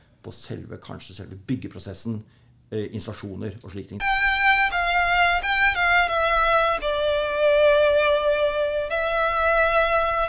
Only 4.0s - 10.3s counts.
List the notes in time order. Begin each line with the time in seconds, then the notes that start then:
4.00 G5
4.71 F5
5.42 G5
5.74 F5
6.08 E5
6.81 D5
8.90 E5